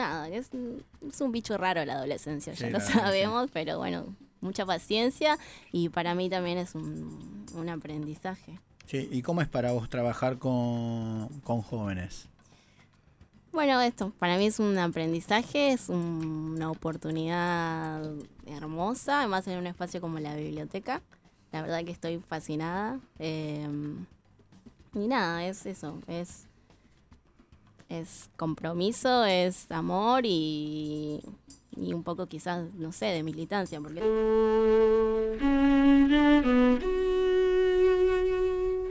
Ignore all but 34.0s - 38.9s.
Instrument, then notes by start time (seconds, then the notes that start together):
viola
34.00 A3
35.40 C#4
36.09 D4
36.43 B3
36.81 F#4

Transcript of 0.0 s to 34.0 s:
nada, es, un- es un bicho raro la adolescencia, ya lo sabemos, pero bueno, mucha paciencia y para mí también es un, un aprendizaje. Sí, ¿y cómo es para vos trabajar con, con jóvenes? Bueno, esto para mí es un aprendizaje, es un- una oportunidad hermosa, además en un espacio como la biblioteca. La verdad que estoy fascinada. eh, y nada, es eso, es, es compromiso, es amor y, y un poco quizás, no sé, de militancia, porque